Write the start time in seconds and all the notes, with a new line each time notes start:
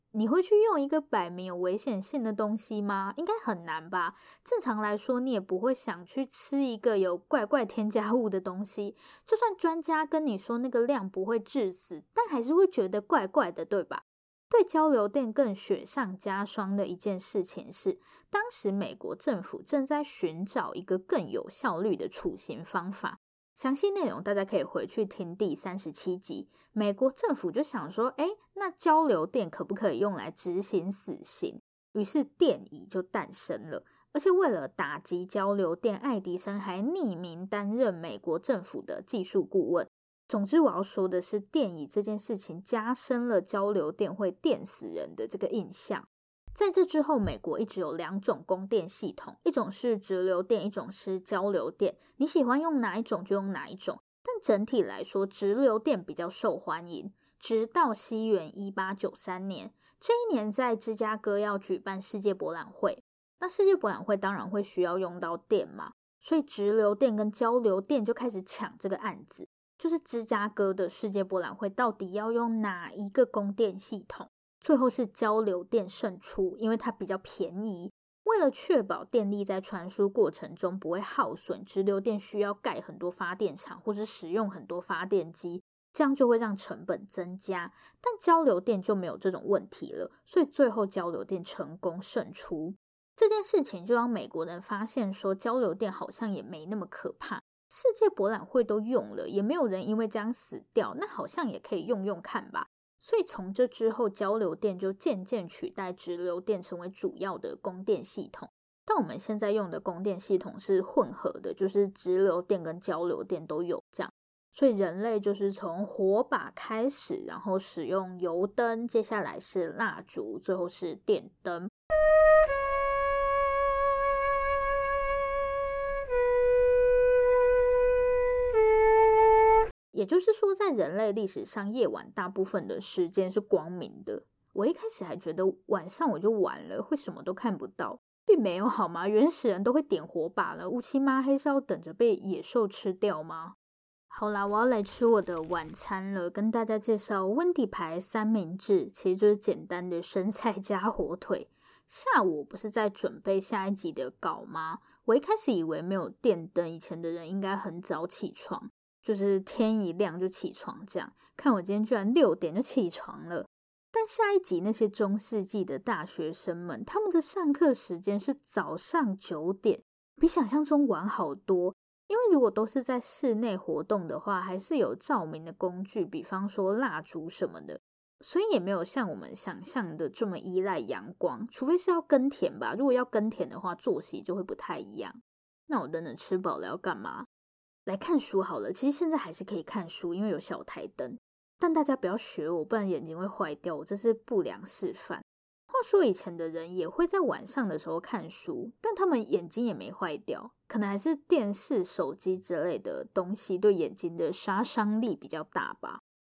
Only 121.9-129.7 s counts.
121.90 D#5
122.47 C#5
126.07 B4
128.53 A4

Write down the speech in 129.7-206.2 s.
也就是说，在人类历史上，夜晚大部分的时间是光明的。我一开始还觉得晚上我就晚了，会什么都看不到。并没有好吗？原始人都会点火把了，乌漆嘛黑是要等着被野兽吃掉吗？好啦，我要来吃我的晚餐了，跟大家介绍温迪牌三明治，其实就是简单的生菜加火腿。下午不是在准备下一集的稿吗？我一开始以为没有电灯，以前的人应该很早起床，就是天一亮就起床这样。看我今天居然六点就起床了。但下一集那些中世纪的大学生们，他们的上课时间是早上九点，比想象中晚好多。因为如果都是在室内活动的话，还是有照明的工具，比方说蜡烛什么的，所以也没有像我们想象的这么依赖阳光。除非是要耕田吧，如果要耕田的话，作息就会不太一样。那我等等吃饱了要干嘛？来看书好了。其实现在还是可以看书，因为有小台灯。但大家不要学我，不然眼睛会坏掉。我这是不良示范。话说以前的人也会在晚上的时候看书，但他们眼睛也没坏掉，可能还是电视、手机之类的东西对眼睛的杀伤力比较大吧。